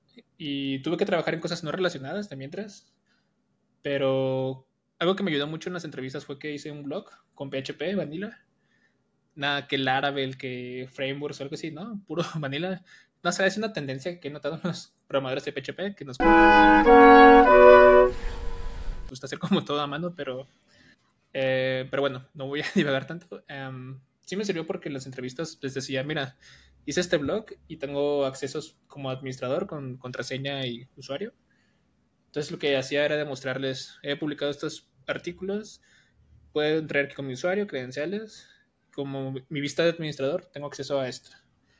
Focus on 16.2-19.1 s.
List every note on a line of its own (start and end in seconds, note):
16.20 16.83 G#3
16.20 16.51 E4
16.20 16.84 B4
16.20 16.84 G#5
16.51 16.82 D#4
16.83 17.45 A#3
16.83 17.47 C#4
16.83 17.44 C#5
16.83 17.45 F#5
17.44 18.07 B3
17.44 18.09 F#4
17.44 18.06 B4
17.44 18.07 D5